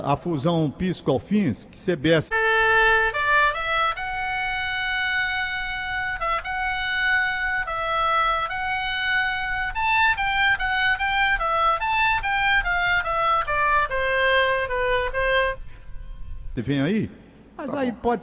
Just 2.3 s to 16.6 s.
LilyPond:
\new Staff \with { instrumentName = "oboe" } { \time 4/4 \tempo 4 = 145 a'2 d''4 e''4 | fis''1~ | fis''4. e''8 fis''2~ | fis''4 e''2 fis''4~ |
fis''2 a''4 g''4 | fis''4 g''4 e''4 a''4 | g''4 f''4 e''4 d''4 | c''2 b'4 c''4 | }